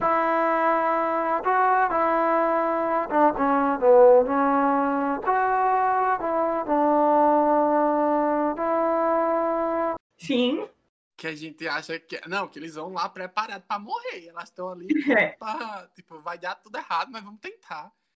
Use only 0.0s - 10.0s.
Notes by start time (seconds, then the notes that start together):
0.00 E4
1.44 F#4
1.90 E4
3.10 D4
3.37 C#4
3.79 B3
4.25 C#4
5.26 F#4
6.20 E4
6.66 D4
8.56 E4